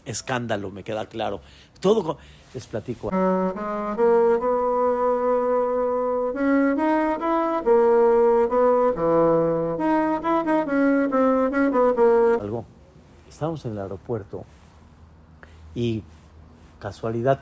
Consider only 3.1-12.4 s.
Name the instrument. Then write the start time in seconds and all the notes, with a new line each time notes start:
bassoon
3.11 F#3
3.54 G#3
3.96 A#3
4.39 B3
6.33 C#4
6.76 D#4
7.19 E4
7.65 A#3
8.48 B3
8.95 E3
9.77 D#4
10.22 E4
10.45 D#4
10.66 C#4
11.11 C4
11.51 C#4
11.71 B3
11.95 A#3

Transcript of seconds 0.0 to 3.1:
escándalo, me queda claro. Todo. Les platico